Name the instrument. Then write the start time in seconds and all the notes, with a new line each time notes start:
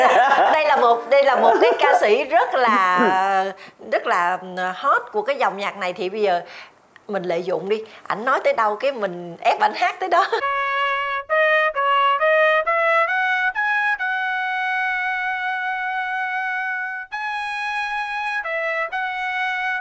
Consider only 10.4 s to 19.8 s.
trumpet
10.40 C#5
11.29 D#5
11.74 C#5
12.19 D#5
12.65 E5
13.07 F#5
13.54 G#5
13.98 F#5
17.11 G#5
18.44 E5
18.91 F#5